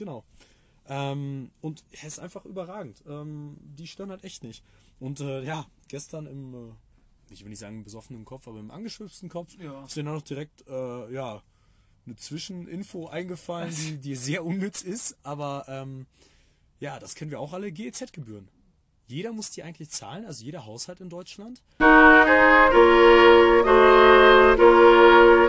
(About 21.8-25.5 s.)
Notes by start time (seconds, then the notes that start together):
21.80 D#4 F#4 A#4
22.25 G#4 C5
22.70 A#3 F4 A#4 C#5
23.63 A3 F#4 C5 D#5
24.56 A#3 F4 A#4 C#5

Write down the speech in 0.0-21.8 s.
genau. Ähm, und er ist einfach überragend. Ähm, die stören halt echt nicht. Und äh, ja, gestern im, äh, ich will nicht sagen im besoffenen Kopf, aber im angeschwipsten Kopf ja. ist mir dann noch direkt, äh, ja, eine Zwischeninfo eingefallen, die, die sehr unnütz ist, aber ähm, ja, das kennen wir auch alle, GEZ-Gebühren. Jeder muss die eigentlich zahlen, also jeder Haushalt in Deutschland,